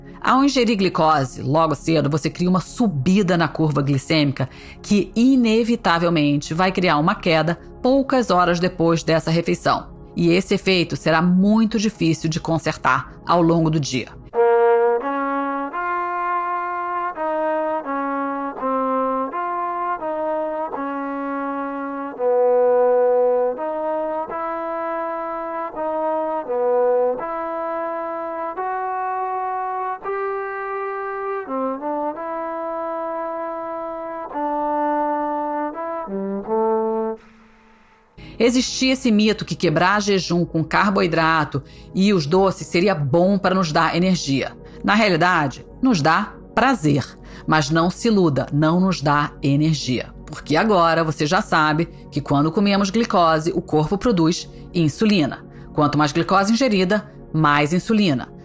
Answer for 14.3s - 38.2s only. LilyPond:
\new Staff \with { instrumentName = "trombone" } { \time 4/4 \tempo 4 = 84 ais4 cis'4 f'2 | dis'4 cis'4 c'4 f'4 | dis'4 cis'2 b4~ | b4 dis'4 e'2 |
dis'4 b4 e'2 | fis'2 g'2 | c'8 d'8 e'2. | d'2 e'8 g8 a4 | }